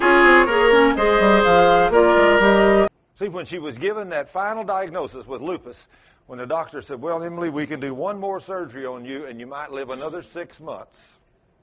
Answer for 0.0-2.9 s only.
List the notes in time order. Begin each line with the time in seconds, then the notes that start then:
0.00 C#4 F4 G#4 C#5
0.23 C4
0.46 A#3 G#4 A#4
0.71 C#4
0.94 G#3 G#4 C5 D#5
1.19 G3
1.43 F3 F5
1.89 A#3 F4 A#4 D5
2.16 G#3
2.39 G3 G4 D#5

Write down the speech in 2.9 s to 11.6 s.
See, when she was given that final diagnosis with lupus, when the doctor said, "Well, Emily, we can do one more surgery on you, and you might live another six months."